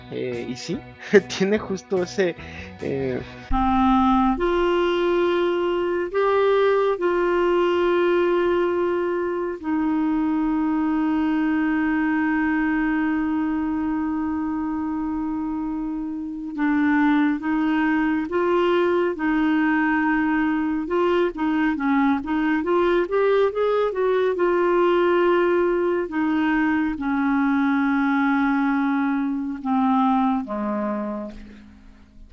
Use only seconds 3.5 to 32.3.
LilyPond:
\new Staff \with { instrumentName = "clarinet" } { \time 4/4 \tempo 4 = 69 c'4 f'2 g'4 | f'2. dis'4~ | dis'1~ | dis'2. d'4 |
dis'4 f'4 dis'2 | f'8 dis'8 cis'8 dis'8 f'8 g'8 gis'8 fis'8 | f'2 dis'4 cis'4~ | cis'2 c'4 gis4 | }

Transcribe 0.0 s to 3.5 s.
Eh, y sí, tiene justo ese eh,